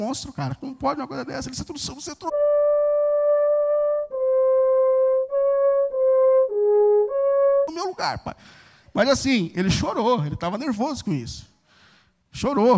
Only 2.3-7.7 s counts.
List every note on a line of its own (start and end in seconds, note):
2.30 4.10 D5
4.11 5.29 C5
5.29 5.89 C#5
5.91 6.48 C5
6.48 7.07 G#4
7.07 7.67 C#5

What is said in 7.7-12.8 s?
no meu lugar, pai. Mas assim, ele chorou, ele estava nervoso com isso. Chorou,